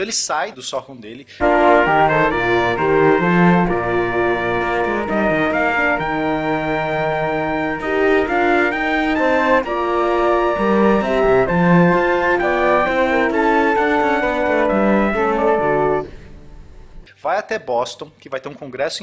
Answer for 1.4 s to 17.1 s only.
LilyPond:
<<
  \new Staff \with { instrumentName = "trumpet" } { \time 4/4 \tempo 4 = 131 ais'4. c''8 d''4 c''4~ | c''4 d''2. | dis''4 f''4 g''2~ | g''2 dis''4 f''4 |
g''4 a''4 ais''2~ | ais''2 a''2 | g''2 a''4 fis''4~ | fis''4 e''4. d''4. | }
  \new Staff \with { instrumentName = "flute" } { \time 4/4 f'4 g'8 a'8 ais'2 | a'4 ais'2.~ | ais'1~ | ais'1~ |
ais'4 c''4 d''2~ | d''4 e''4 c''2 | d''4 c''8 ais'8 a'2 | b'2 a'2 | }
  \new Staff \with { instrumentName = "horn" } { \time 4/4 d'4 dis'4 f'4 g'4 | f'1 | dis'4. d'8 dis'2~ | dis'2 g'4 f'4 |
dis'2 f'2 | ais'4 g'4 f'2~ | f'4 e'2 d'4~ | d'2 cis'4 fis'4 | }
  \new Staff \with { instrumentName = "cello" } { \time 4/4 ais4 dis4 ais,4 dis4 | f4 ais,2 ais8 gis8 | g8 dis8 ais4 dis2~ | dis2 dis'4 d'4 |
dis'4 c'4 ais2 | g4 c'8 c8 f4 f'4 | b4 c'4 cis'4 d'8 cis'8 | b8 a8 g4 a4 d4 | }
>>